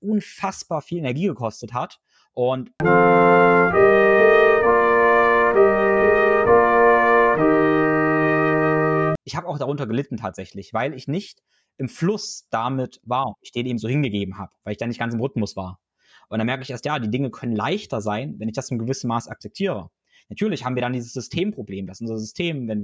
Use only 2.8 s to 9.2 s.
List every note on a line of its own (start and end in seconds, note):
2.80 3.71 F3
2.80 3.70 C4
2.80 3.71 A4
2.80 3.73 F5
3.70 4.17 G3
3.70 4.61 G4
3.70 9.15 A#4
3.70 4.62 D#5
4.17 4.63 A3
4.62 5.53 A#3
4.62 5.54 F4
4.62 5.53 D5
5.53 5.98 G3
5.53 6.45 G4
5.53 6.45 D#5
6.00 6.45 G#3
6.45 7.34 A#3
6.45 7.37 F4
6.45 7.36 D5
7.34 9.15 D#3
7.34 9.15 G4
7.34 9.15 D#5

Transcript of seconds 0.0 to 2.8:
unfassbar viel Energie gekostet hat. Und